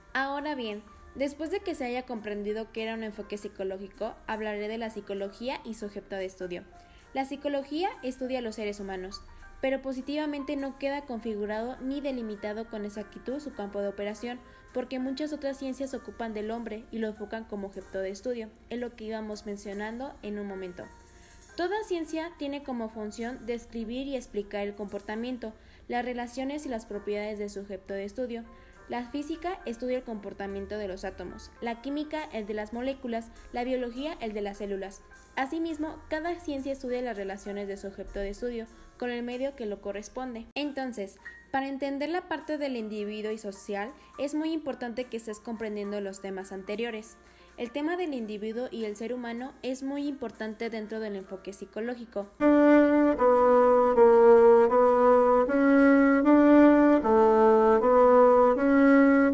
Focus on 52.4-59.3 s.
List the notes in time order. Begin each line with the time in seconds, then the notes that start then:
52.40 D4
53.18 B3
53.95 A#3
54.68 B3
55.47 C#4
56.23 D4
57.03 A3
57.80 B3
58.55 C#4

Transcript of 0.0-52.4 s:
Ahora bien, después de que se haya comprendido que era un enfoque psicológico, hablaré de la psicología y su objeto de estudio. La psicología estudia a los seres humanos, pero positivamente no queda configurado ni delimitado con exactitud su campo de operación, porque muchas otras ciencias ocupan del hombre y lo enfocan como objeto de estudio, es lo que íbamos mencionando en un momento. Toda ciencia tiene como función describir y explicar el comportamiento, las relaciones y las propiedades del sujeto de estudio. La física estudia el comportamiento de los átomos, la química el de las moléculas, la biología el de las células. Asimismo, cada ciencia estudia las relaciones de su objeto de estudio con el medio que lo corresponde. Entonces, para entender la parte del individuo y social, es muy importante que estés comprendiendo los temas anteriores. El tema del individuo y el ser humano es muy importante dentro del enfoque psicológico,